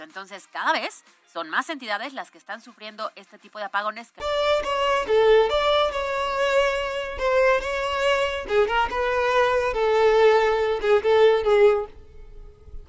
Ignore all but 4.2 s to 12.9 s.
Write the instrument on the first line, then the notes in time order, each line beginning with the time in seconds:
violin
4.20 D5
4.63 C#5
5.07 A4
5.49 D5
5.91 C#5
7.18 C5
7.60 C#5
8.48 G#4
8.67 A#4
8.90 B4
9.73 A4
10.81 G#4
11.02 A4
11.43 G#4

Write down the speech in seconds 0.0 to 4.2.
Entonces, cada vez son más entidades las que están sufriendo este tipo de apagones que